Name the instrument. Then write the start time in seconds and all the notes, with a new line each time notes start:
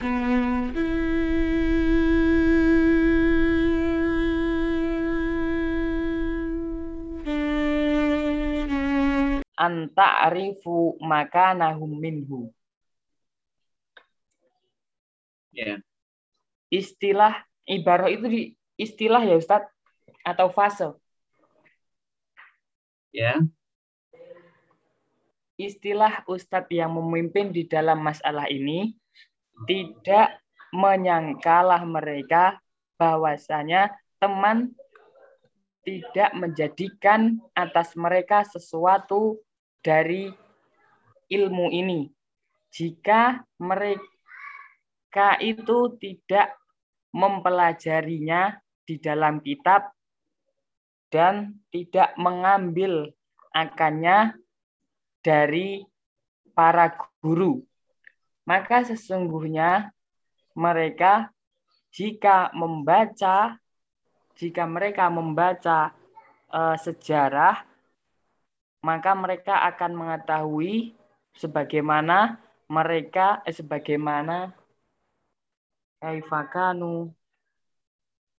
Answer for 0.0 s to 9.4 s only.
viola
0.01 B3
0.74 E4
7.24 D4
8.68 C#4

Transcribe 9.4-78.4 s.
an ta'rifu makanahum minhu. Ya. Istilah ibarah itu di istilah ya Ustaz atau fase. Ya. Istilah Ustadz yang memimpin di dalam masalah ini tidak menyangkalah mereka bahwasanya teman tidak menjadikan atas mereka sesuatu dari ilmu ini. Jika mereka itu tidak mempelajarinya di dalam kitab dan tidak mengambil akannya dari para guru. Maka sesungguhnya mereka jika membaca jika mereka membaca eh, sejarah maka mereka akan mengetahui sebagaimana mereka eh, sebagaimana kaifakanu